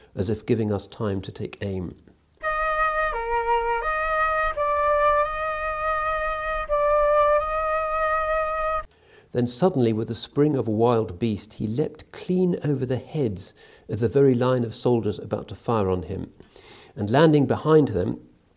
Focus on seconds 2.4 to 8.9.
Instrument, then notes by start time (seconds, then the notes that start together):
flute
2.42 D#5
3.12 A#4
3.81 D#5
4.56 D5
5.24 D#5
6.68 D5
7.39 D#5